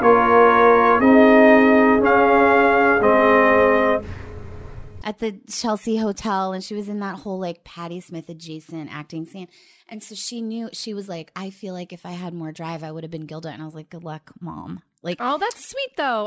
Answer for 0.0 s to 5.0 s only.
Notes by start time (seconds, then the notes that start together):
0.00 A#3 F4 A#4 C#5
0.99 C4 D#4 G#4 D#5
2.00 C#4 F5
3.00 G#3 C4 D#5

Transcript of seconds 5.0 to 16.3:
at the Chelsea Hotel and she was in that whole like Patti Smith adjacent acting scene. And so she knew she was like, I feel like if I had more drive, I would have been Gilda. And I was like, good luck, mom. Like Oh, that's sweet though.